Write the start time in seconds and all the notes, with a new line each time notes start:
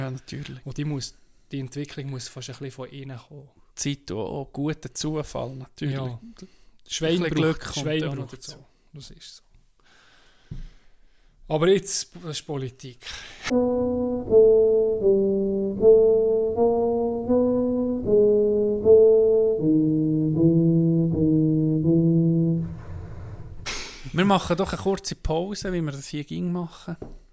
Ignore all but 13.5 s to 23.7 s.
13.50 B3
14.29 A3
15.01 G3
15.80 A3
16.55 A#3
17.27 B3
18.05 G#3
18.83 A3
19.59 D#3
20.36 E3
21.12 D#3
21.83 E3